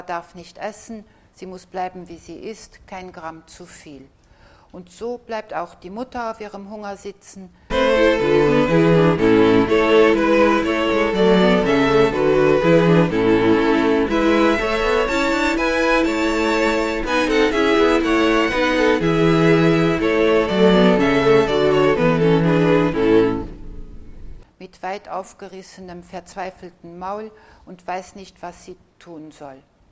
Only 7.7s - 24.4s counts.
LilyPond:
<<
  \new Staff \with { instrumentName = "violin" } { \time 4/4 \tempo 4 = 122 c''4 b'2 a'4 | cis''4 b'4 cis''4 d''4 | e''4 b'2 a'4~ | a'4 e''2 a''4 |
gis''4 a''2 gis''8 fis''8 | e''4 fis''2 e''4~ | e''4 cis''4 d''4 e''4 | d''8 cis''8 b'8 a'8 b'4 a'4 | }
  \new Staff \with { instrumentName = "violin" } { \time 4/4 b'8 a'4. gis'4 e'4 | a'4 b'4 a'2~ | a'2 gis'4 e'4~ | e'4 b'4 cis''2 |
b'4 cis''2 b'8 a'8 | gis'4 cis''4 b'8 a'8 gis'4~ | gis'4 a'2.~ | a'2 gis'4 e'4 | }
  \new Staff \with { instrumentName = "viola" } { \time 4/4 c'8 e'8 f'8 b8 e'8 d'8 cis'4 | e'2. a8 b8 | cis'8 a8 fis'4 e'8 d'8 cis'4~ | cis'4 e'4 a'4 e'4~ |
e'2. dis'4 | e'2 dis'4 e'4~ | e'2 a8 b8 cis'8 a8 | fis'4 b8 cis'8 d'4 cis'4 | }
  \new Staff \with { instrumentName = "cello" } { \time 4/4 a4 d4 e4 a,4 | a4 gis4 a8 gis8 fis4 | cis4 d4 e4 a,4 | a4 gis4 a8 b8 cis'8 d'8 |
e'4 a2 b8 c'8 | cis'8 b8 a4 b4 e4~ | e4 a4 fis4 cis4 | d4 e2 a,4 | }
>>